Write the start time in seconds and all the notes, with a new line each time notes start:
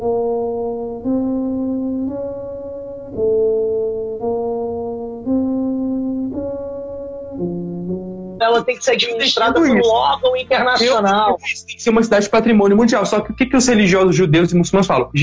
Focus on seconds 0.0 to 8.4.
0.00 A#3
1.03 C4
2.07 C#4
3.15 A3
4.20 A#3
5.25 C4
6.33 C#4
7.38 F3
7.87 F#3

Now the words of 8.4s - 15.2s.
Ela tem que ser administrada por um órgão internacional. Tem que ser uma cidade de patrimônio mundial. Só que que, que os religiosos judeus e muçulmanos falam?